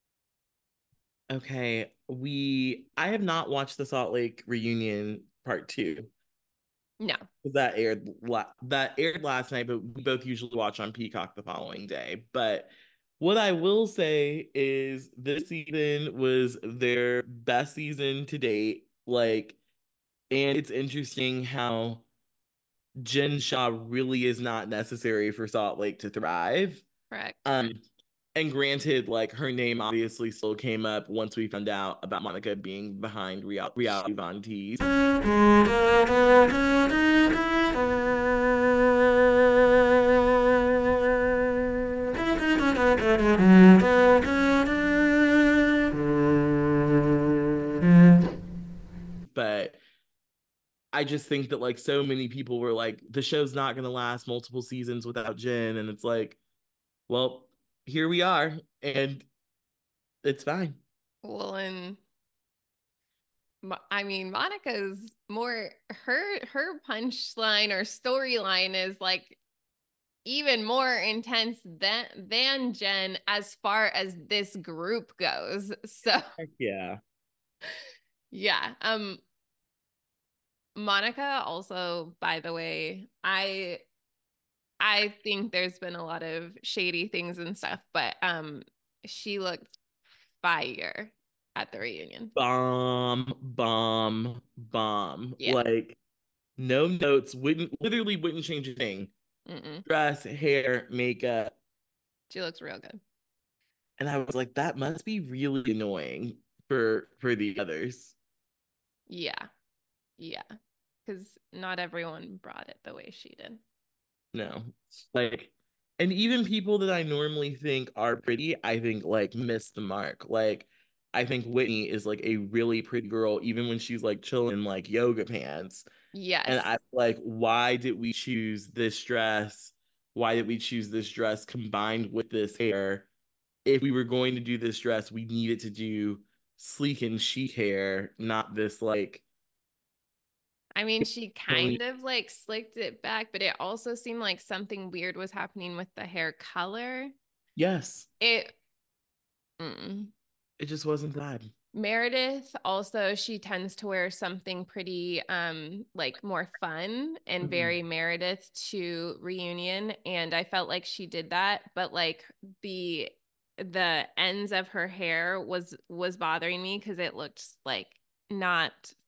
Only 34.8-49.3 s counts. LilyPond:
\new Staff \with { instrumentName = "cello" } { \time 4/4 \tempo 4 = 143 cis'4 gis4 ais4 b4 | cis'4 dis'4 e'4 b4~ | b1~ | b1~ |
b4. e'8 dis'8 cis'8 b8 a8 | gis8 fis4 b4 cis'4 d'8~ | d'2~ d'8 d4.~ | d2. f4 | }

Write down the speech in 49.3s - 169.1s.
but I just think that like so many people were like, the show's not gonna last multiple seasons without Jen, and it's like, well, here we are, and it's fine. Well, and I mean, Monica's more her her punchline or storyline is like even more intense than than Jen as far as this group goes. So yeah. Yeah. Um Monica also, by the way, I I think there's been a lot of shady things and stuff, but um she looked fire at the reunion. Bomb, bomb, bomb. Yeah. Like no notes, wouldn't literally wouldn't change a thing. Mm-mm. Dress, hair, makeup. She looks real good. And I was like, that must be really annoying for for the others. Yeah. Yeah. Because not everyone brought it the way she did. No. Like and even people that I normally think are pretty, I think like miss the mark. Like I think Whitney is like a really pretty girl, even when she's like chilling in like yoga pants. Yes. And I like, why did we choose this dress? Why did we choose this dress combined with this hair? If we were going to do this dress, we needed to do sleek and chic hair, not this like I mean, she kind of like slicked it back, but it also seemed like something weird was happening with the hair color. Yes. It. Mm. It just wasn't that. Meredith also she tends to wear something pretty um like more fun and mm-hmm. very Meredith to reunion and I felt like she did that but like the the ends of her hair was was bothering me cuz it looked like not